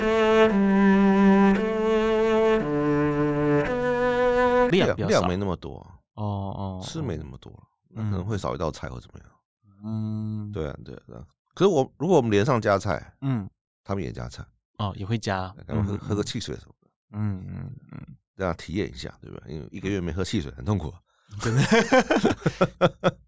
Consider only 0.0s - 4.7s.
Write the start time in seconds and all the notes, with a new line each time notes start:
0.00 A3
0.50 G3
1.56 A3
2.60 D3
3.67 B3